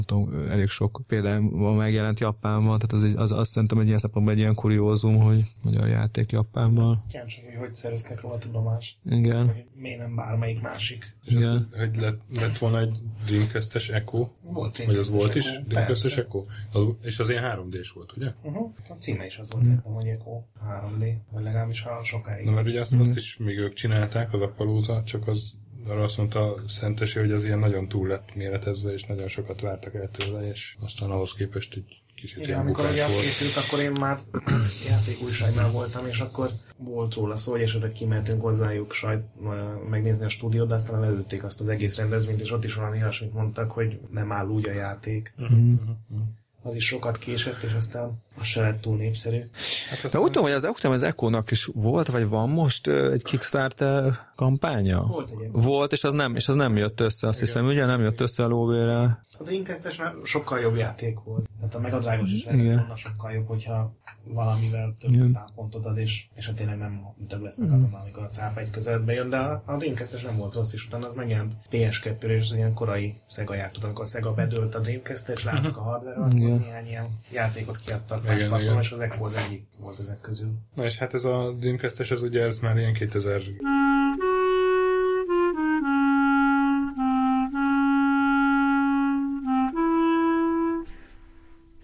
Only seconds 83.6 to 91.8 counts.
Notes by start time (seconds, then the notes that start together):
83.60 C#4
84.17 F#4
85.25 F4
85.53 D#4
85.80 C#4
86.94 C4
87.50 C#4
89.42 C4
89.72 E4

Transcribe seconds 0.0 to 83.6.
tudom, elég sok van megjelent Japánban, tehát az, egy, az azt szerintem egy ilyen szempontból egy ilyen kuriózum, hogy magyar játék Japánban. Kíváncsi, hogy hogy szereztek róla tudomást. Igen. Hogy miért nem bármelyik másik. És Igen. Az, hogy lett, lett volna egy Dreamcast-es Echo? Volt Vagy az volt is? Dreamcast-es Echo? Az, és az ilyen 3D-s volt, ugye? Uh-huh. A címe is az volt, szerintem, hogy Echo 3D, vagy legalábbis ha sokáig. Na, mert ugye azt, azt is még ők csinálták, az Csak az arra azt mondta Szentesi, hogy az ilyen nagyon túl lett méretezve, és nagyon sokat vártak el tőle, és aztán ahhoz képest egy kicsit Igen, amikor ugye azt készült, akkor én már játékújságnál voltam, és akkor volt róla szó, hogy esetleg kimentünk hozzájuk sajt, megnézni a stúdiót, de aztán előtték azt az egész rendezvényt, és ott is valami olyasmit mondtak, hogy nem áll úgy a játék. Uh-huh. Uh-huh az is sokat késett, és aztán az se lett túl népszerű. Hát aztán... De úgy tudom, hogy az, az Echo-nak is volt, vagy van most egy Kickstarter kampánya? Volt egy Volt, és az nem, és az nem jött össze, azt Igen. hiszem, ugye nem jött össze a lóvére. A dreamcast sokkal jobb játék volt. Tehát a Megadrágos is volna sokkal jobb, hogyha valamivel több Igen. támpontot ad, és, és hát tényleg nem több lesznek mm. azon, amikor a cápa egy közeledbe jön, de a, a dreamcast nem volt rossz, és utána az megjelent PS2 és az ilyen korai Sega játék, amikor a Sega bedőlt a dreamcast és láttuk a hardware néhány ilyen játékot kiadtak igen, más platformon, és az Echo az egyik volt ezek közül. Na és hát ez a Dreamcast-es, az ugye ez már ilyen 2000,